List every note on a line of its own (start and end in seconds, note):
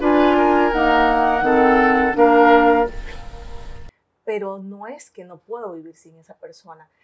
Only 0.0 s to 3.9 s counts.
0.00 0.72 D4
0.00 0.71 F4
0.00 0.36 B4
0.00 0.72 G#5
0.37 1.44 A#4
0.72 1.43 A#3
0.72 1.41 D#4
0.72 2.15 F#5
1.41 2.12 D#3
1.41 2.12 C4
1.41 2.16 A4
2.12 2.87 A#3
2.12 2.83 D4
2.12 2.89 A#4
2.12 2.87 F5